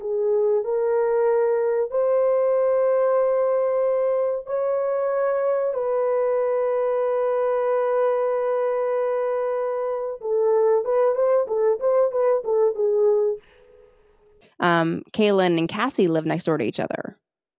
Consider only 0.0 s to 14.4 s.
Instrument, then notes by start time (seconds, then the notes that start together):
horn
0.00 G#4
0.64 A#4
1.90 C5
4.46 C#5
5.73 B4
10.20 A4
10.84 B4
11.14 C5
11.47 A4
11.80 C5
12.11 B4
12.44 A4
12.75 G#4